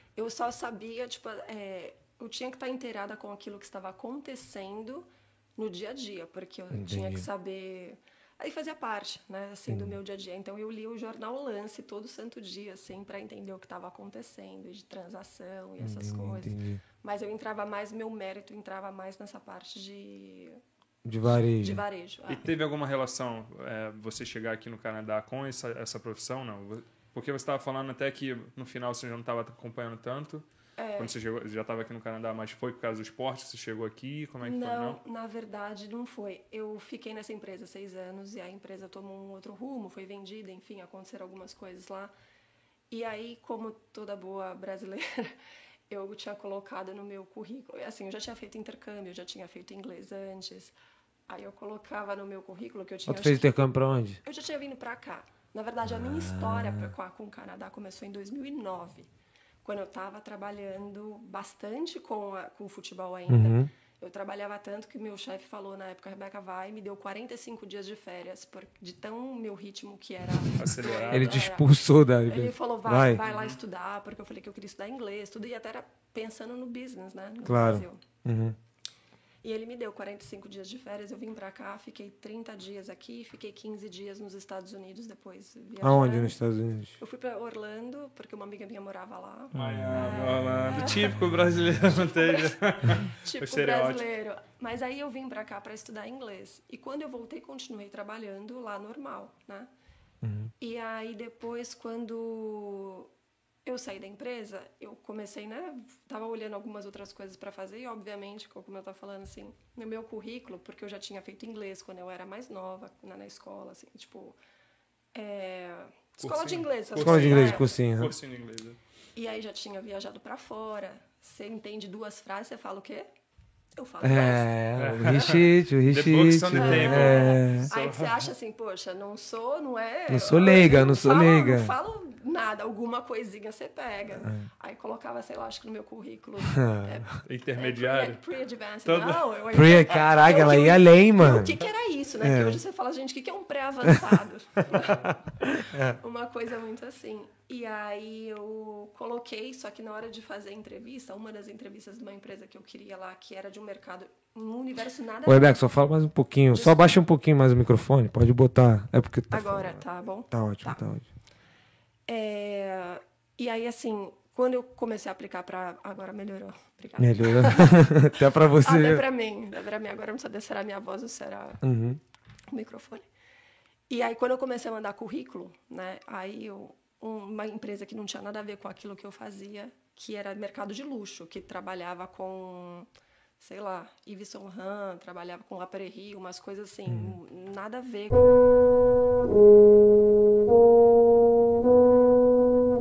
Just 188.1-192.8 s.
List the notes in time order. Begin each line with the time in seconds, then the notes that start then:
188.11 B3
189.29 G#3
190.47 A#3
191.63 B3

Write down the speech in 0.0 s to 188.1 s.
Eu só sabia, tipo, é, eu tinha que estar inteirada com aquilo que estava acontecendo no dia a dia, porque eu tinha Entendi. que saber Aí fazia parte, né, assim, do meu dia a dia. Então eu li o jornal Lance todo santo dia, assim, para entender o que estava acontecendo, de transação e essas Hum, coisas. entendi. Mas eu entrava mais, meu mérito entrava mais nessa parte de, De varejo. de varejo. E é. teve alguma relação é, você chegar aqui no Canadá com essa, essa profissão, não? Porque você estava falando até que no final você já não estava acompanhando tanto. É. Quando você chegou, já estava aqui no Canadá, mas foi por causa do esporte que você chegou aqui? Como é que foi? Não, na verdade não foi. Eu fiquei nessa empresa seis anos e a empresa tomou um outro rumo, foi vendida, enfim, aconteceram algumas coisas lá. E aí, como toda boa brasileira, eu tinha colocado no meu currículo. Assim, eu já tinha feito intercâmbio, já tinha feito inglês antes. Aí eu colocava no meu currículo que eu tinha. Tu fez intercâmbio pra onde? eu já tinha vindo para cá. Na verdade, a minha história pra- com, com o Canadá começou em 2009, quando eu estava trabalhando bastante com, a- com o futebol ainda. Eu trabalhava tanto que meu chefe falou na época, Rebeca, vai, e me deu 45 dias de férias, por, de tão meu ritmo que era. Acelerado. Ele te expulsou da. Ele falou, vai, vai, lá estudar, porque eu falei que eu queria estudar inglês, tudo, e até era pensando no business, né, no Claro. Brasil. Uhum. E ele me deu 45 dias de férias, eu vim pra cá, fiquei 30 dias aqui, fiquei 15 dias nos Estados Unidos depois viajando. Aonde nos Estados Unidos? Eu fui pra Orlando, porque uma amiga minha morava lá. Miami, Orlando. Típico brasileiro, não tem. Tipo estereótipo. brasileiro. Mas aí eu vim pra cá pra estudar inglês. E quando eu voltei, continuei trabalhando lá normal, né? E aí depois, quando eu saí da empresa, eu comecei, né? Tava olhando algumas outras coisas para fazer e, obviamente, como eu tava falando, assim, no meu currículo, porque eu já tinha feito inglês quando eu era mais nova, na, na escola, assim, tipo... é, escola de Cursinho. inglês. essas Escola de inglês é. de cursinho. né? Cursinho de inglês. né? E aí já tinha viajado para fora. Você entende duas frases, você fala o quê? Eu falo É, o Richite, o. É. Aí você acha assim, poxa, não sou, não é. Não sou leiga, não sou falo- leiga. Não falo nada, alguma coisinha você pega. É. Aí colocava, sei lá, acho que no meu currículo. é, Intermediário. é, pre- Pre-advanced. Todo- Não, eu Pre, caraca, eu- ela eu- ia além, mano. O que, que era isso, né? Porque É. hoje você fala, gente, o que, que é um pré-avançado? Uma coisa muito assim. E aí eu coloquei, só que na hora de fazer a entrevista, uma das entrevistas de uma empresa que eu queria lá, que era de um mercado, um universo nada Ô, Rebeca, só fala mais um pouquinho. Só baixa um pouquinho mais o microfone. Pode botar. É porque tá. Agora, fora. tá bom? Tá ótimo, Tá. tá ótimo. É, E aí, assim, quando eu comecei a aplicar para Agora melhorou. Obrigada. Melhorou. Até pra você. Até pra mim. Até pra mim. Agora não sabia se era a minha voz ou se era Uhum. o microfone. E aí, quando eu comecei a mandar currículo, né? Aí eu, um- uma empresa que não tinha nada a ver com aquilo que eu fazia, que era mercado de luxo, que trabalhava com, sei lá, Yves Saint Laurent, trabalhava com La Prairie, umas coisas assim, nada a ver